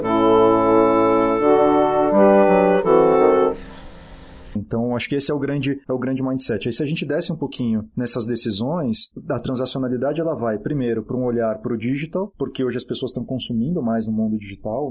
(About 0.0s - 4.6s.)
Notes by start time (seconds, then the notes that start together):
0.00 A2 C#4 E4 A4
1.39 D3 D4 F#4
2.10 G3 G4 B4
2.47 F#3
2.82 E3 C4 F#4 A4
3.17 D#3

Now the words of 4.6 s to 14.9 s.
Então, acho que esse é o grande, é o grande mindset. Aí, se a gente desce um pouquinho nessas decisões, a transacionalidade ela vai, primeiro, para um olhar para o digital, porque hoje as pessoas estão consumindo mais no mundo digital,